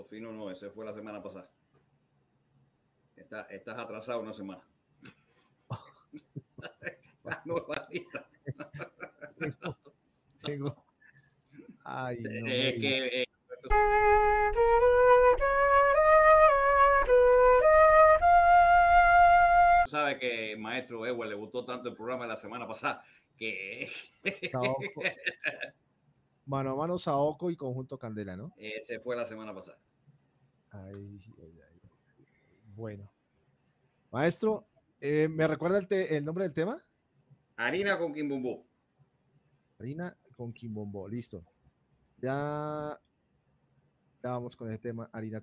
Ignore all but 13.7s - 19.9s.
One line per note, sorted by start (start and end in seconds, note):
13.70 14.52 G#4
14.55 14.79 A#4
14.79 15.35 B4
15.39 15.94 C#5
15.94 16.48 D#5
16.48 17.04 C#5
17.07 17.61 B4
17.61 18.17 D#5
18.20 19.86 F5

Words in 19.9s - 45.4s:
sabes que maestro Edward le gustó tanto el programa de la semana pasada que. Mano a mano, Saoco y conjunto Candela, ¿no? ese fue la semana pasada. Ay, ay, ay. Bueno. Maestro, eh, ¿me recuerda el, te- el nombre del tema? Harina con Kimbumbu. Harina con Quimbombo. Listo. Ya, ya vamos con ese tema. Harina